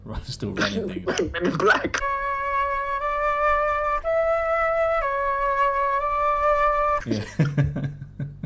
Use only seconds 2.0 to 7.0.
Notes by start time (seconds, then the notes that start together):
2.00 C#5
3.00 D5
4.03 E5
5.01 C#5
6.00 D5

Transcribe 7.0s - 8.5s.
Yeah.